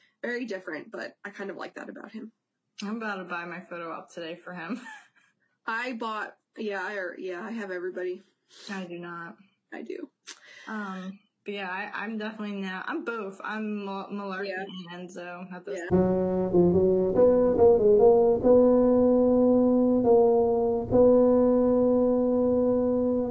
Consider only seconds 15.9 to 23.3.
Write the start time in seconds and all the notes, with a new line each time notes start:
15.90 F#3
16.52 F3
16.73 F#3
17.15 B3
17.57 A#3
17.78 G#3
17.98 A#3
18.43 B3
20.04 A#3
20.91 B3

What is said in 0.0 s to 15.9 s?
Very different, but I kind of like that about him. I'm about to buy my photo op today for him. I bought, yeah, I, yeah, I have everybody. I do not. I do. Um, but yeah, I, I'm definitely now. I'm both. I'm Mal- Malarkey Yeah. and Enzo at this Yeah.